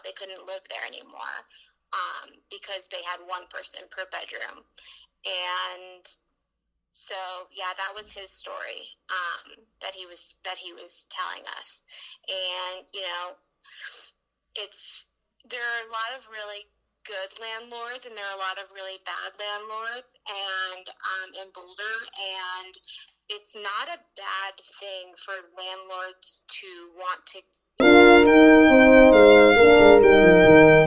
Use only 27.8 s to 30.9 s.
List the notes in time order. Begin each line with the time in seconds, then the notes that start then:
27.80 D4 F4 A#4 F5
28.25 D#4 G5
28.69 C4 C5
29.11 G#3 F5
29.56 A#3 D4 A#4
29.79 G#3
30.00 G3 D#4 G5
30.21 F3
30.44 D#3